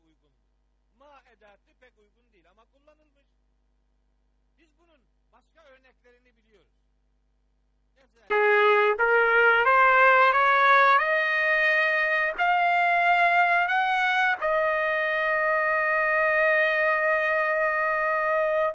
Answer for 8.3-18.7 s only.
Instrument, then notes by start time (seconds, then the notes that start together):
trumpet
8.30 G#4
8.98 A#4
9.65 C5
10.32 C#5
10.98 D#5
12.38 F5
13.68 F#5
14.40 D#5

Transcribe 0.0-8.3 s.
uygundur. Ma edatı pek uygun değil ama kullanılmış. Biz bunun başka örneklerini biliyoruz. Mesela